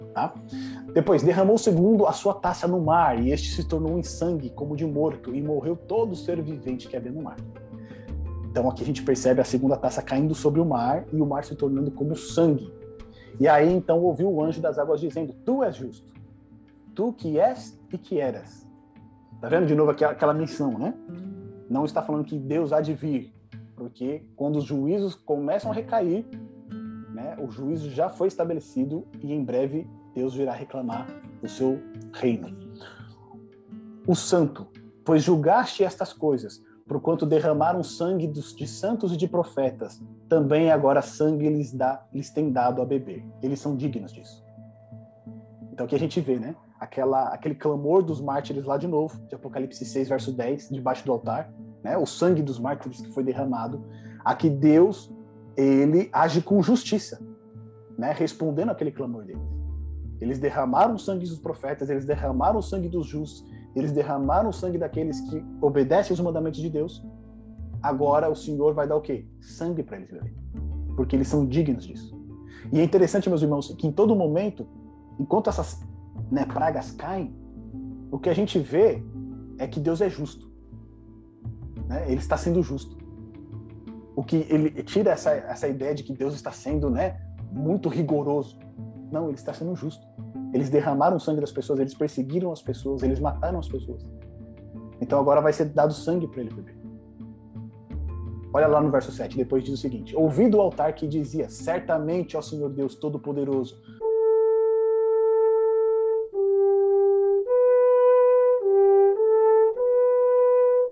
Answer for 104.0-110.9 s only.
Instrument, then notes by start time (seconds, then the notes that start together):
horn
104.00 A4
106.32 G4
107.46 B4
108.60 G4
109.15 A4
109.75 B4